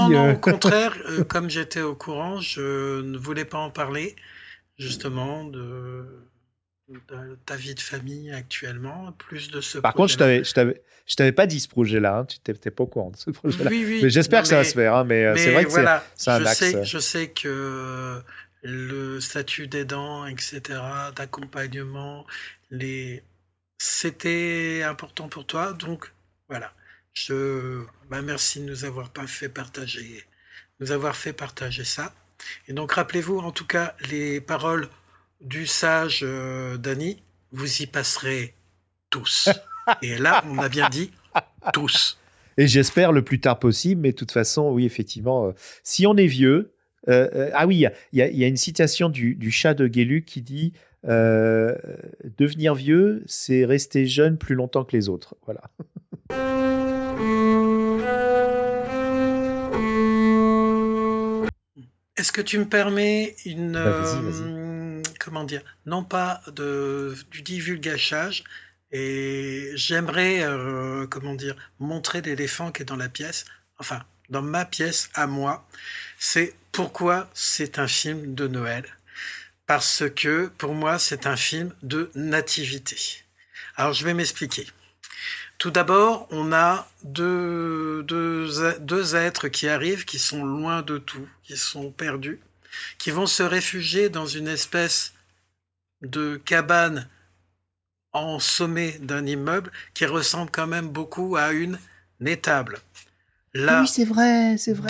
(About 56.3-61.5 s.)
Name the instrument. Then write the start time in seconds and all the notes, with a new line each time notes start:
double bass
56.30 C4
57.17 A3
58.00 B3
58.86 C4
59.74 A3